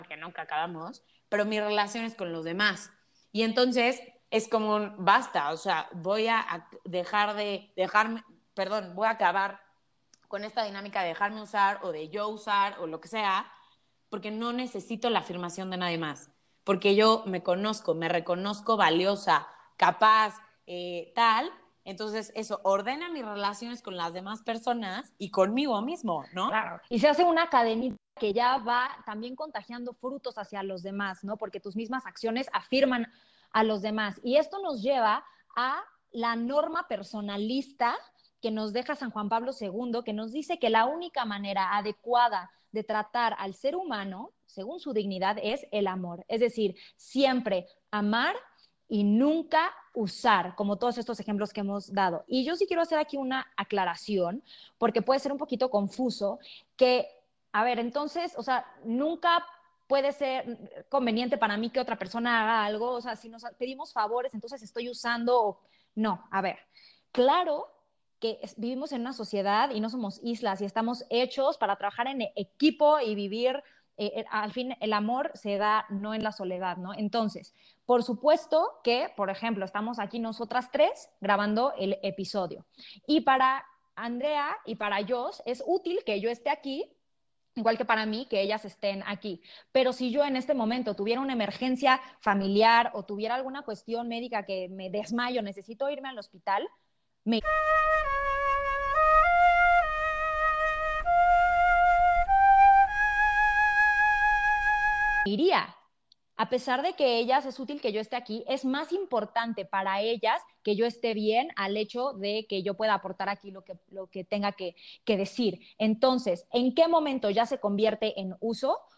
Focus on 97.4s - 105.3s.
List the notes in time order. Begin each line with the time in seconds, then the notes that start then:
97.43 D#5
98.03 C#5
98.94 D#5
99.22 F5
99.81 D#5
101.04 F5
102.27 G5
102.86 G#5